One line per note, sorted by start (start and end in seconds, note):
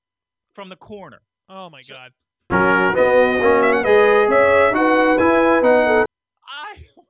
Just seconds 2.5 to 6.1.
2.50 2.93 F#3
2.50 2.93 C#4
2.50 3.81 F#4
2.50 2.95 A#4
2.93 3.38 B3
2.93 3.40 B3
2.93 3.62 D#5
3.40 3.85 A#3
3.40 3.85 C#4
3.62 3.72 E5
3.72 3.83 F#5
3.81 4.27 G#3
3.81 4.72 G#4
3.81 4.26 B4
3.81 4.28 D#5
4.27 4.71 C#4
4.27 4.73 C#5
4.27 4.75 E5
4.71 5.15 D#4
4.71 5.17 F#4
4.71 5.18 F#5
4.77 5.85 B4
5.18 5.61 E4
5.18 5.63 E4
5.18 5.62 G#5
5.61 6.06 B3
5.61 6.06 D#4
5.61 6.06 F#5
5.85 6.06 A4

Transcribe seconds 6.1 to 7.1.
I